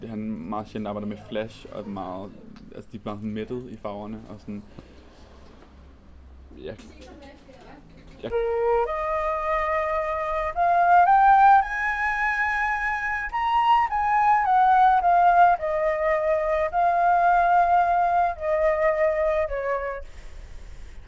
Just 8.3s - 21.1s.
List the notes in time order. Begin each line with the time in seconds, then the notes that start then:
8.30 A#4
8.85 D#5
10.55 F5
11.05 G5
11.61 G#5
13.31 A#5
13.89 G#5
14.44 F#5
15.01 F5
15.58 D#5
16.71 F5
18.36 D#5
19.48 C#5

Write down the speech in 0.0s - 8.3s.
han meget sjældent arbejder med flash, og meget, altså de er meget sådan mættet i farverne, og sådan, jeg, jeg